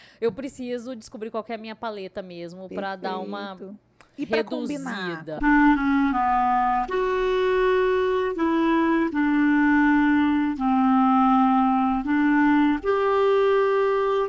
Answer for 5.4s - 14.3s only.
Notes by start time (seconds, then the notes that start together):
5.41 D4
5.75 C#4
6.12 B3
6.88 F#4
8.35 E4
9.12 D4
10.56 C4
12.04 D4
12.83 G4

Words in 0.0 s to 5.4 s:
Eu preciso descobrir qual que é a minha paleta mesmo pra dar uma. E pra combinar, reduzida.